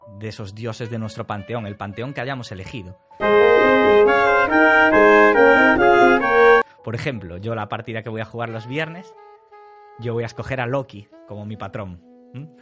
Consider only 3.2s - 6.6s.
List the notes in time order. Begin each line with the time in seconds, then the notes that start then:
3.20 G#3 G#4 C5 D#5
3.40 A#3
3.63 C4
3.85 G#3
4.05 C#4 C#5 F5
4.26 C5
4.47 D#4 A#4 G5
4.91 G#3 C5 G#5
5.34 A#3 C#4 A#4 G5
5.54 C4 D#4
5.75 C#4 F4 G#4 F5
6.00 C4
6.20 A#3 A#4 C#5 G5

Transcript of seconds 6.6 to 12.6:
Por ejemplo, yo la partida que voy a jugar los viernes, yo voy a escoger a Loki como mi patrón.